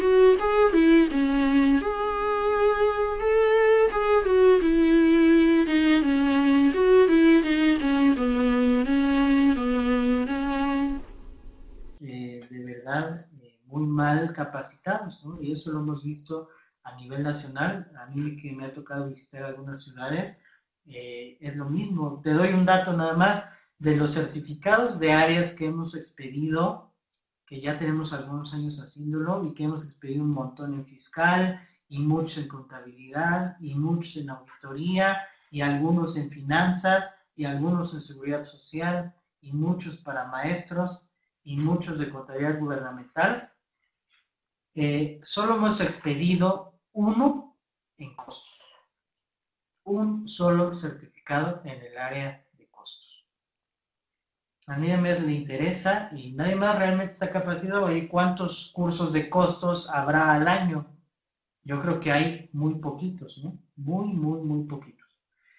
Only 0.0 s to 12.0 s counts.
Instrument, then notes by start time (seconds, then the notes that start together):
viola
0.00 F#4
0.39 G#4
0.73 E4
1.11 C#4
1.81 G#4
3.20 A4
3.91 G#4
4.24 F#4
4.61 E4
5.66 D#4
6.02 C#4
6.73 F#4
7.08 E4
7.42 D#4
7.80 C#4
8.16 B3
8.85 C#4
9.56 B3
10.26 C#4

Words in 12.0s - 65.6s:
eh, de verdad eh, muy mal capacitados, ¿no? Y eso lo hemos visto a nivel nacional. A mí que me ha tocado visitar algunas ciudades, eh, es lo mismo. Te doy un dato nada más de los certificados de áreas que hemos expedido, que ya tenemos algunos años haciéndolo y que hemos expedido un montón en fiscal y muchos en contabilidad y muchos en auditoría y algunos en finanzas y algunos en seguridad social y muchos para maestros y muchos de contabilidad gubernamental. Eh, solo hemos expedido uno en costos. Un solo certificado en el área de costos. A nadie más le interesa y nadie más realmente está capacitado. ¿Y cuántos cursos de costos habrá al año? Yo creo que hay muy poquitos, ¿no? Muy, muy, muy poquitos.